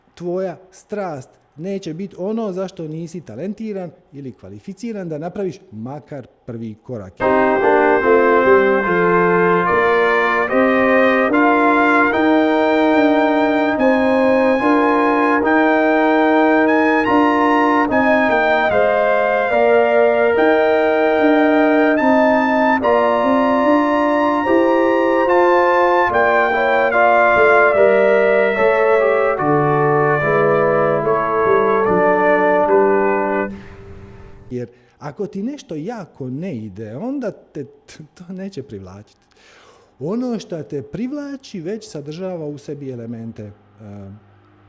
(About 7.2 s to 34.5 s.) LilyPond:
<<
  \new Staff \with { instrumentName = "trumpet" } { \time 4/4 \tempo 4 = 73 c''2. d''4 | dis''4 f''4 g''2 | gis''2 g''4. gis''8 | ais''4 gis''8 g''8 f''2 |
g''2 a''4 ais''4~ | ais''2 a''4 g''4 | f''4 e''2 d''4~ | d''4 cis''4 d''4 b'4 | }
  \new Staff \with { instrumentName = "horn" } { \time 4/4 g'4 f'8 g'8 a'4 ais'4 | c''4 ais'2. | c''4 ais'2.~ | ais'4 dis''2 d''4 |
dis''2. d''4~ | d''4 c''2 d''8 cis''8 | d''2 cis''4 a'4 | b'4 a'2 g'4 | }
  \new Staff \with { instrumentName = "trombone" } { \time 4/4 dis'8 d'8 c'4 f'2 | g'4 f'4 dis'2~ | dis'4 f'4 dis'2 | f'4 dis'4 c''4 ais'4~ |
ais'2 dis'4 f'4~ | f'4 g'4 f'4. e'8 | f'4 ais'4 a'8 g'8 fis'4 | e'2 d'2 | }
  \new Staff \with { instrumentName = "tuba" } { \time 4/4 c'8 ais8 a8 g8 f4 ais4 | c'4 d'4 dis'4 d'4 | c'4 d'4 dis'2 | d'4 c'8 ais8 gis4 ais4 |
dis'4 d'4 c'4 ais8 c'8 | d'4 e'4 f'4 ais4~ | ais8 a8 g4 a4 d4 | gis4 a8 g8 fis4 g4 | }
>>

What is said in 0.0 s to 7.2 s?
tvoja strast neće biti ono zašto nisi talentiran ili kvalificiran da napraviš makar prvi korak.